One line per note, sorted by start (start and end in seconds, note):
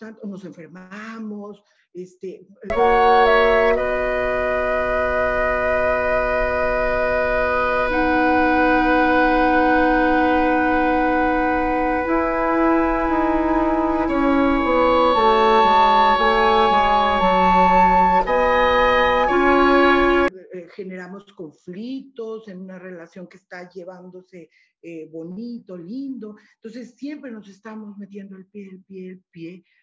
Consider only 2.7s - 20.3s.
2.70 3.77 A#3
2.70 7.89 F#4
2.70 3.73 C#5
2.70 3.25 F#5
3.25 3.75 E5
3.75 12.04 B3
3.75 14.08 B4
3.75 7.89 D#5
7.89 12.03 D#4
7.89 12.04 F#5
12.04 15.14 E4
12.04 13.09 E4
12.04 15.13 G#5
13.09 14.08 D#4
14.08 14.60 C#4
14.08 18.22 C#5
14.64 15.15 B3
15.13 15.63 A3
15.13 19.28 F#4
15.13 16.17 A5
15.63 16.15 G#3
16.18 16.70 A3
16.18 17.20 G#5
16.70 17.20 G#3
17.20 18.23 F#3
17.20 18.23 A5
18.25 19.28 B3
18.25 19.27 D#5
18.25 20.28 G#5
19.27 20.28 C#4
19.27 20.28 F4
19.27 20.28 C#5